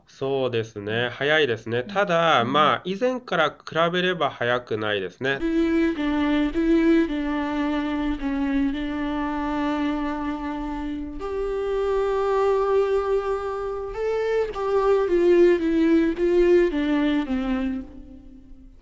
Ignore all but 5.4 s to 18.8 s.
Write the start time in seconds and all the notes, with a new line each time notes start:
5.40 E4
5.96 D4
6.54 E4
7.08 D4
8.19 C#4
8.73 D4
11.19 G4
13.94 A4
14.54 G4
15.07 F4
15.59 E4
16.17 F4
16.71 D4
17.25 C4